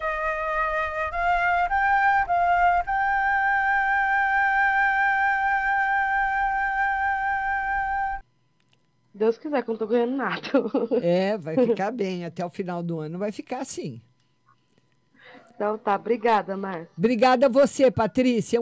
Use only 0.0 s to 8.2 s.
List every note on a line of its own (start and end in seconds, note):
0.00 1.11 D#5
1.11 1.68 F5
1.69 2.25 G5
2.26 2.83 F5
2.86 8.21 G5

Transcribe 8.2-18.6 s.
Deus quiser, que eu não tô ganhando nada. É, vai ficar bem. Até o final do ano vai ficar assim. Então tá, obrigada, Márcia. Obrigada a você, Patrícia.